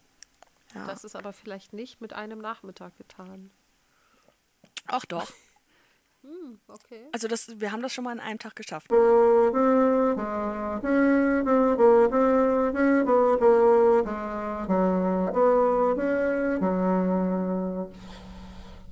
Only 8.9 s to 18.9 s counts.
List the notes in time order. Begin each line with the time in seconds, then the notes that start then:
8.90 A#3
9.52 C4
10.16 G#3
10.82 C#4
11.45 C4
11.77 A#3
12.10 C4
12.72 C#4
13.05 B3
13.39 A#3
14.04 G#3
14.67 F#3
15.33 B3
15.96 C#4
16.60 F#3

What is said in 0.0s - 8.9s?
Ja. Das ist aber vielleicht nicht mit einem Nachmittag getan. Ach doch. Hm, okay. Also das, wir haben das schon mal in einem Tag geschafft.